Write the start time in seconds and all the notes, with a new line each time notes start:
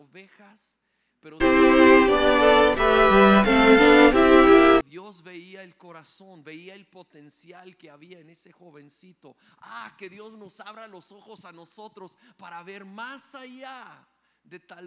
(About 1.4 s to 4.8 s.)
1.40 C4 E4 G4 C5
2.07 B3 D4 D5
2.39 A4
2.76 A3 G4 B4 E5
3.09 G3
3.44 A3 C4 A4 F5
3.78 B3 D4
4.12 C4 E4 G4 E5
4.47 A#3